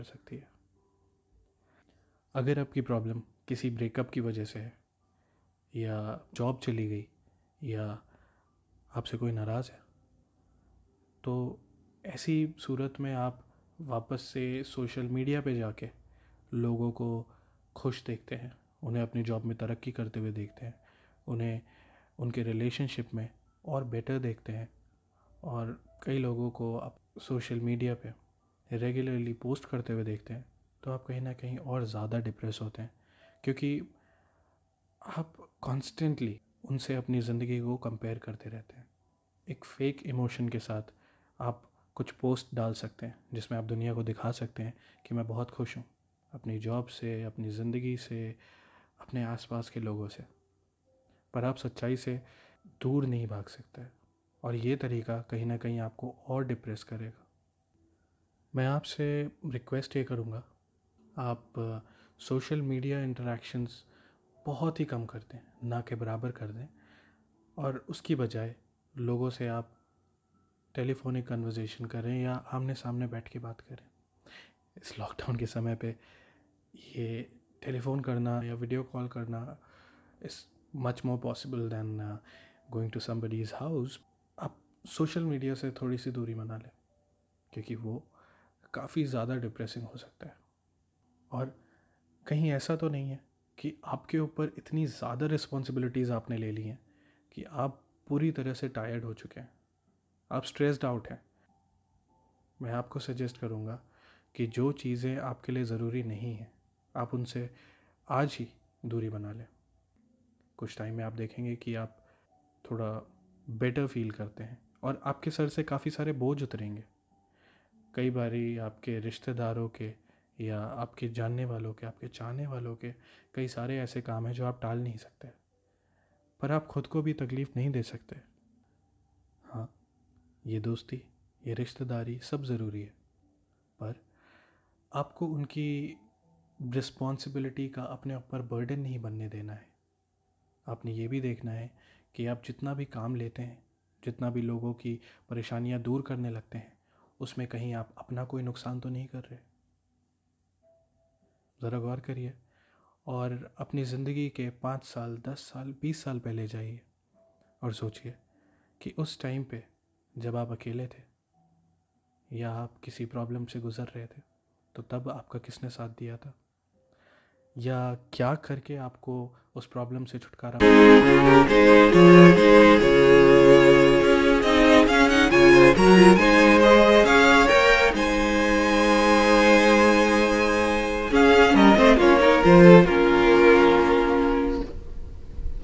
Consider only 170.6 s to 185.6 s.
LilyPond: <<
  \new Staff \with { instrumentName = "violin" } { \time 4/4 \tempo 4 = 137 gis'4. ais'8 c''4 cis''4 | c''4 cis''2.~ | cis''8. dis''4 f''8 fis''8 gis''4 ais''16~ | ais''8. gis''4 dis''4 f''4 g''16~ |
g''8. gis''2.~ gis''16~ | gis''1 | f''4 dis''4 cis''4 c''4 | ais'1 | }
  \new Staff \with { instrumentName = "violin" } { \time 4/4 dis'4 f'8 g'8 gis'2~ | gis'1~ | gis'2~ gis'8. cis''8 c''8 ais'16~ | ais'8. c''2 cis''4~ cis''16~ |
cis''8. c''2.~ c''16~ | c''1 | gis'4 ais'8 c''8 f'8 ais'4 a'8 | f'1 | }
  \new Staff \with { instrumentName = "viola" } { \time 4/4 c'4 cis'4 dis'4 f'4 | dis'4 f'2.~ | f'8. dis'4 cis'8 dis'8 f'4 fis'16~ | fis'16 f'8 dis'4 gis'2 ais'16~ |
ais'8. dis'2.~ dis'16~ | dis'1 | cis'4. c'8 cis'8 dis'8 f'4 | cis'1 | }
  \new Staff \with { instrumentName = "cello" } { \time 4/4 gis4 cis4 gis4 f4 | gis4 cis2~ cis8. cis'16~ | cis'8. c'4 cis'4 cis4 fis16~ | fis8. gis2 cis'4 ais16~ |
ais8. gis2.~ gis16~ | gis1 | cis'4 g8 a8 ais4 f4 | ais1 | }
>>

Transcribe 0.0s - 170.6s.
सकती है। अगर आपकी प्रॉब्लम किसी ब्रेकअप की वजह से है, या जॉब चली गई, या आपसे कोई नाराज़ है तो ऐसी सूरत में आप वापस से सोशल मीडिया पे जाके लोगों को खुश देखते हैं, उन्हें अपनी जॉब में तरक्की करते हुए देखते हैं, उन्हें उनके रिलेशनशिप में और बेटर देखते हैं, और कई लोगों को आप सोशल मीडिया पे रेगुलरली पोस्ट करते हुए देखते हैं तो आप कहीं ना कहीं और ज़्यादा डिप्रेस होते हैं। क्योंकि आप कॉन्स्टेंटली उनसे अपनी ज़िंदगी को कंपेयर करते रहते हैं। एक फेक इमोशन के साथ आप कुछ पोस्ट डाल सकते हैं, जिसमें आप दुनिया को दिखा सकते हैं कि मैं बहुत खुश हूँ अपनी जॉब से, अपनी ज़िंदगी से, अपने आसपास के लोगों से। पर आप सच्चाई से दूर नहीं भाग सकते और ये तरीका कहीं ना कहीं आपको और डिप्रेस करेगा। मैं आपसे रिक्वेस्ट ये करूँगा आप सोशल मीडिया इंटरेक्शंस बहुत ही कम कर दें ना के बराबर कर दें। और उसकी बजाय लोगों से आप टेलीफोनिक कन्वर्जेशन करें या आमने सामने बैठ के बात करें। इस लॉकडाउन के समय पे ये टेलीफोन करना या वीडियो कॉल करना is much more possible than going to somebody's house आप सोशल मीडिया से थोड़ी सी दूरी बना लें, क्योंकि वो काफ़ी ज़्यादा डिप्रेसिंग हो सकता है। और कहीं ऐसा तो नहीं है कि आपके ऊपर इतनी ज़्यादा रिस्पॉन्सिबिलिटीज़ आपने ले ली हैं कि आप पूरी तरह से टायर्ड हो चुके हैं। आप स्ट्रेस्ड आउट हैं। मैं आपको सजेस्ट करूँगा कि जो चीज़ें आपके लिए ज़रूरी नहीं हैं, आप उनसे आज ही दूरी बना लें। कुछ टाइम में आप देखेंगे कि आप थोड़ा बेटर फील करते हैं और आपके सर से काफ़ी सारे बोझ उतरेंगे। कई बारी आपके रिश्तेदारों के या आपके जानने वालों के, आपके चाहने वालों के कई सारे ऐसे काम हैं जो आप टाल नहीं सकते। पर आप खुद को भी तकलीफ़ नहीं दे सकते। हाँ ये दोस्ती, ये रिश्तेदारी सब ज़रूरी है। पर आपको उनकी रिस्पॉन्सिबिलिटी का अपने ऊपर बर्डन नहीं बनने देना है। आपने ये भी देखना है कि आप जितना भी काम लेते हैं, जितना भी लोगों की परेशानियाँ दूर करने लगते हैं, उसमें कहीं आप अपना कोई नुकसान तो नहीं कर रहे? ज़रा गौर करिए और अपनी ज़िंदगी के पाँच साल, दस साल, बीस साल पहले जाइए और सोचिए कि उस टाइम पे जब आप अकेले थे या आप किसी प्रॉब्लम से गुज़र रहे थे तो तब आपका किसने साथ दिया था? या क्या करके आपको उस प्रॉब्लम से छुटकारा